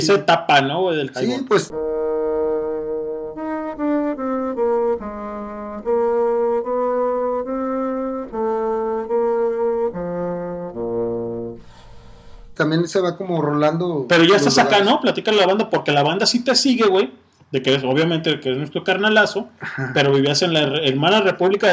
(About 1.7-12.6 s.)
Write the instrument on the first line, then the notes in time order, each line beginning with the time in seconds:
bassoon
1.70 D#3
3.34 D#4
3.77 D4
4.16 C4
4.55 A#3
5.00 G#3
5.84 A#3
6.63 B3
7.44 C4
8.31 A3
9.07 A#3
9.92 F3
10.72 A#2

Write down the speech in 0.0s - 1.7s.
esa etapa, ¿no, güey? Del Sí, pues